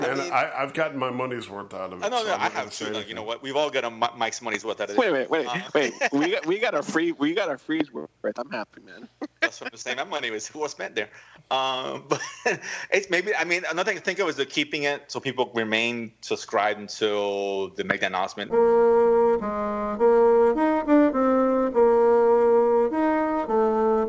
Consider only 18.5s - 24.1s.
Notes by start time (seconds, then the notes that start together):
18.50 A#3
19.40 G#3
19.97 A#3
20.55 D#4
20.86 D4
21.12 C4
21.73 A#3
22.90 D#4
23.47 A3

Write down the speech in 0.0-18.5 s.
man, I mean- have gotten my money's worth out of it. I know, so no, I'm I not gonna have too. Like, you know what? We've all got a Mike's money's worth out of it. wait, wait, wait, Uh, wait. We got we got our free we got our freeze worth. I'm happy, man. That's what I'm saying. My money was was spent there. Um, but it's maybe. I mean, another thing to think of is they're keeping it so people remain subscribed until they make the announcement,